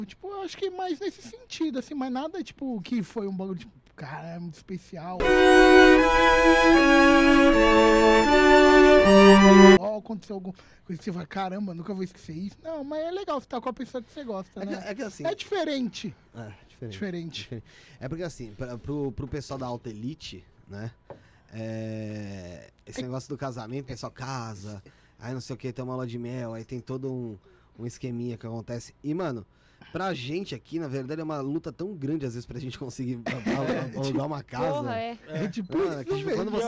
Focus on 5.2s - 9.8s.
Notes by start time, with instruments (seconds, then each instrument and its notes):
5.20 cello D#4, viola F#4, violin B4 F#5
5.97 viola E4, cello E4, violin G#5
6.72 cello C#4, violin C#5
7.52 cello A3, violin A5
8.23 cello D4, viola F#4, violin D5
9.03 cello G3, viola G4, violin A#5
9.39 viola F#4, violin B5